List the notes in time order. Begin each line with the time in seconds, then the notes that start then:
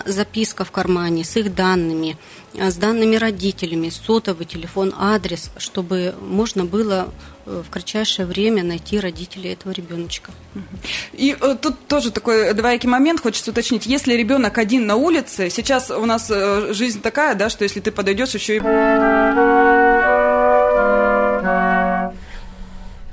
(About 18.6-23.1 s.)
18.60 A3 C#4 A4 E5
19.00 G4
19.32 A#3 F#4 F#5
20.02 B3 D5
20.72 G#3 F4
21.39 F#3 A#3 F#4 C#5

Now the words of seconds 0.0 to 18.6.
записка в кармане с их данными, с данными родителями, сотовый телефон, адрес, чтобы можно было в кратчайшее время найти родителей этого ребеночка. И э, тут тоже такой двоякий момент, хочется уточнить. Если ребенок один на улице, сейчас у нас э, жизнь такая, да, что если ты подойдешь, еще и